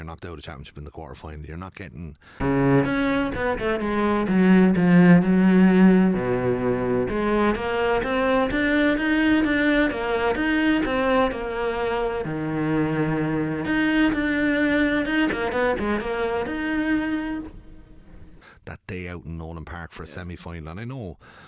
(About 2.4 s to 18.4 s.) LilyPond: \new Staff \with { instrumentName = "cello" } { \time 4/4 \tempo 4 = 128 cis4 cis'4 b8 a8 gis4 | fis4 f4 fis2 | b,2 gis4 ais4 | c'4 d'4 dis'4 d'4 |
ais4 dis'4 c'4 ais4~ | ais4 dis2. | dis'4 d'2 dis'8 ais8 | b8 gis8 ais4 dis'2 | }